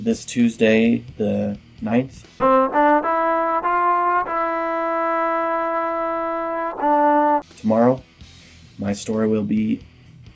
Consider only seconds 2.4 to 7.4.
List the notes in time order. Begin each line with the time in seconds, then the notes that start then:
2.40 C4
2.73 D4
3.02 E4
3.63 F4
4.26 E4
6.80 D4